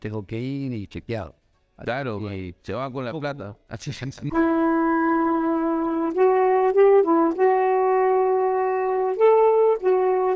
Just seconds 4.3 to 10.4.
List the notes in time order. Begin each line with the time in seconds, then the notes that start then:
4.31 E4
6.13 F#4
6.73 G4
7.03 E4
7.35 F#4
9.16 A4
9.80 F#4